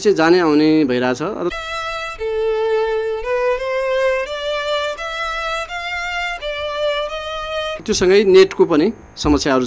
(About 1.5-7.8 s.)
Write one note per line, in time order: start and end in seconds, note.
1.50 2.18 E5
2.18 3.23 A4
3.23 3.57 B4
3.57 4.26 C5
4.26 4.95 D5
4.97 5.67 E5
5.68 6.38 F5
6.41 7.08 D5
7.08 7.78 D#5